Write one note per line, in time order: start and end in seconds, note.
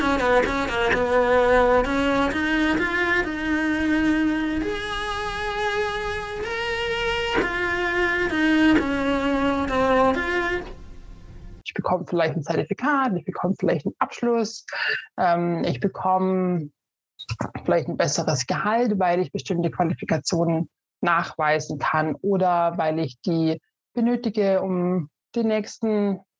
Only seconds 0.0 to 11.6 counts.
0.00 0.19 C#4
0.19 0.42 B3
0.46 0.68 C#4
0.68 0.91 A#3
0.93 1.85 B3
1.85 2.31 C#4
2.31 2.78 D#4
2.78 3.24 F4
3.24 4.61 D#4
4.61 6.44 G#4
6.44 7.36 A#4
7.41 8.30 F4
8.30 8.76 D#4
8.78 9.68 C#4
9.68 10.14 C4
10.14 10.60 F4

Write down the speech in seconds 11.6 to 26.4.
Ich bekomme vielleicht ein Zertifikat, ich bekomme vielleicht einen Abschluss, ähm, ich bekomme vielleicht ein besseres Gehalt, weil ich bestimmte Qualifikationen nachweisen kann oder weil ich die benötige, um den nächsten,